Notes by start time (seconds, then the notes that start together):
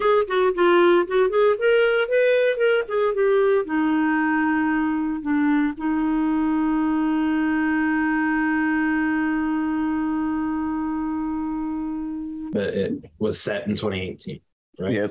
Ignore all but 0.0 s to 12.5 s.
0.00 G#4
0.27 F#4
0.54 F4
1.07 F#4
1.29 G#4
1.58 A#4
2.08 B4
2.57 A#4
2.88 G#4
3.14 G4
3.65 D#4
5.21 D4
5.77 D#4